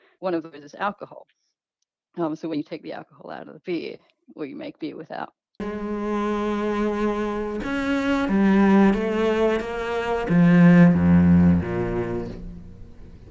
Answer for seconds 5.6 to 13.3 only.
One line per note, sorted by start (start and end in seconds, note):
5.60 7.60 G#3
7.63 8.28 C#4
8.28 8.93 G3
8.93 9.60 A3
9.60 10.26 A#3
10.28 10.94 F3
10.94 11.61 F2
11.61 12.28 A#2